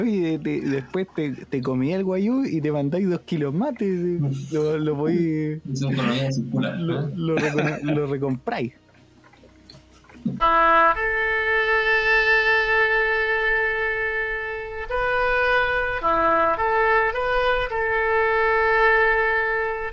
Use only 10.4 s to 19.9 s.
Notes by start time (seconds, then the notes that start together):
10.40 E4
10.95 A4
14.89 B4
16.01 E4
16.57 A4
17.13 B4
17.70 A4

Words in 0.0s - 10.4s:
Y de- de- después te, te comí el guayú y te mandáis dos kilos más. te- lo, lo podéis- circular. lo, ¿no? lo recono- lo recompráis.